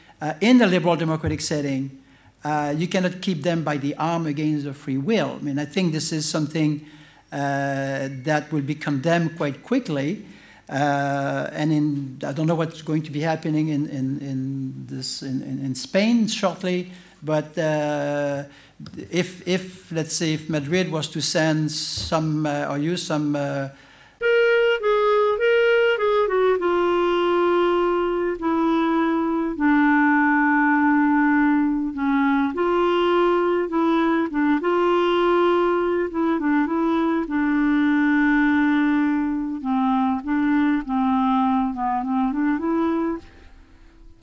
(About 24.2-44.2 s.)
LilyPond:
\new Staff \with { instrumentName = "clarinet" } { \time 4/4 \tempo 4 = 101 ais'4 gis'4 ais'4 gis'8 fis'8 | f'2. e'4~ | e'4 d'2.~ | d'4 cis'4 f'2 |
e'4 d'8 f'2~ f'8 | e'8 d'8 e'4 d'2~ | d'2 c'4 d'4 | c'4. b8 c'8 d'8 e'4 | }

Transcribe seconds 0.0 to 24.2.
uh, in the liberal democratic setting, uh, you cannot keep them by the arm against their free will. I mean, I think this is something that will be condemned quite quickly. Uh, and in, I don't know what's going to be happening in, in, in this, in, in, Spain shortly, but uh, if, if, let's say, if Madrid was to send some uh, or use some uh,